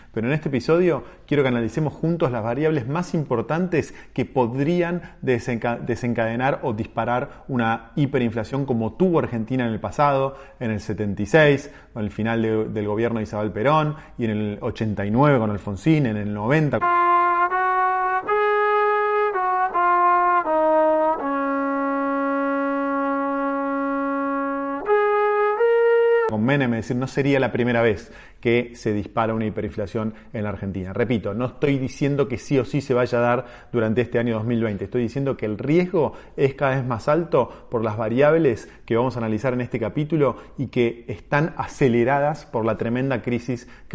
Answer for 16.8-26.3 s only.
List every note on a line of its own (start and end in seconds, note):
16.80 17.50 F4
17.50 18.23 F#4
18.27 19.33 G#4
19.33 19.70 F#4
19.73 20.45 F4
20.45 21.18 D#4
21.19 24.85 C#4
24.86 25.57 G#4
25.57 26.29 A#4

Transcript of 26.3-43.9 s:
con Menem, es decir, no sería la primera vez que se dispara una hiperinflación en la Argentina. Repito, no estoy diciendo que sí o sí se vaya a dar durante este año 2020, estoy diciendo que el riesgo es cada vez más alto por las variables que vamos a analizar en este capítulo y que están aceleradas por la tremenda crisis que